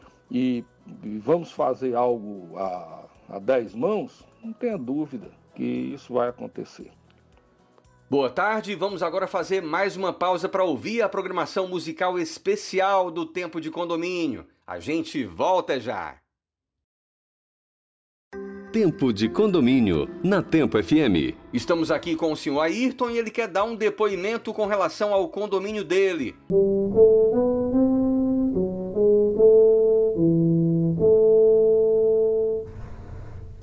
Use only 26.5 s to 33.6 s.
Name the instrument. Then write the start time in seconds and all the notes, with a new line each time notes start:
tuba
26.50 G3
26.94 A3
27.32 B3
27.72 C4
28.54 F#3
28.93 G#3
29.36 A3
30.15 E3
30.99 A3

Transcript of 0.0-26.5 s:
e, e vamos fazer algo a, a dez mãos, não tenha dúvida que isso vai acontecer. Boa tarde, vamos agora fazer mais uma pausa para ouvir a programação musical especial do Tempo de Condomínio. A gente volta já. Tempo de Condomínio, na Tempo FM. Estamos aqui com o senhor Ayrton e ele quer dar um depoimento com relação ao condomínio dele.